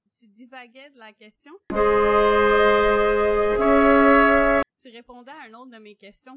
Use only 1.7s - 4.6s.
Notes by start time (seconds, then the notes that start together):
1.70 G#3 G#4 C5 D#5
3.57 C#4 C#5 E5